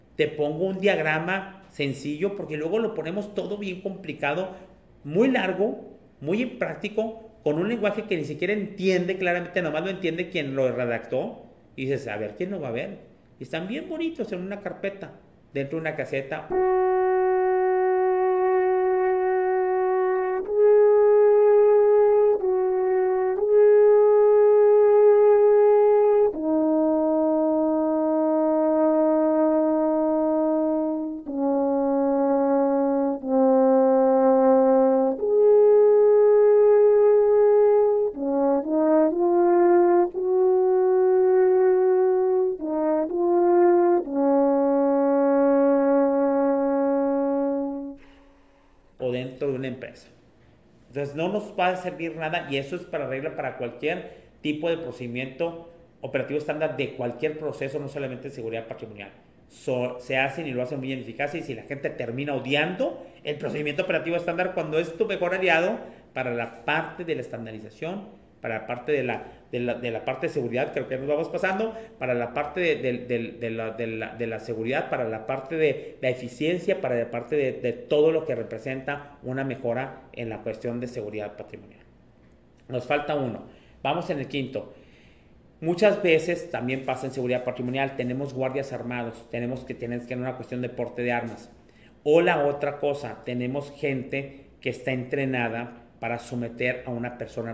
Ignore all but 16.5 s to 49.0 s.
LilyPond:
\new Staff \with { instrumentName = "horn" } { \time 4/4 \tempo 4 = 61 fis'1 | gis'2 fis'4 gis'4~ | gis'2 dis'2~ | dis'2. cis'4~ |
cis'4 c'2 gis'4~ | gis'2 cis'8 dis'8 f'4 | fis'2~ fis'8 dis'8 f'4 | cis'1 | }